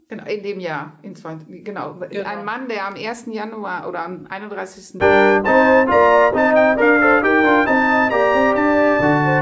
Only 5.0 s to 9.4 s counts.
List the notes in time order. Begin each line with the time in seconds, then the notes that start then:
5.00 G3 D4 A#4 G5
5.44 C4 D#4 C5 A5
5.87 A#3 F4 D5 A#5
6.33 C4 D#4 D#5 A5
6.54 G5
6.76 D4 A#4 D5 F5
7.01 A4 C5
7.21 D#4 G4 A#4 G5
7.43 D4 F4
7.65 C4 D#4 D#5 A5
8.10 A#3 G4 D5 A#5
8.34 C4
8.54 D4 A5
8.99 D3 F#4
9.24 C5